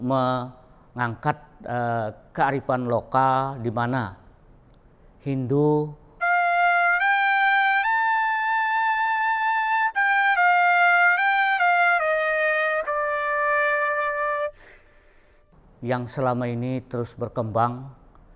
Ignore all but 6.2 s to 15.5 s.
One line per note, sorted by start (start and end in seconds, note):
6.20 7.00 F5
7.00 7.83 G5
7.83 9.91 A5
9.94 10.36 G5
10.36 11.17 F5
11.17 11.59 G5
11.59 11.99 F5
11.99 12.82 D#5
12.86 14.53 D5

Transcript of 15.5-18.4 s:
yang selama ini terus berkembang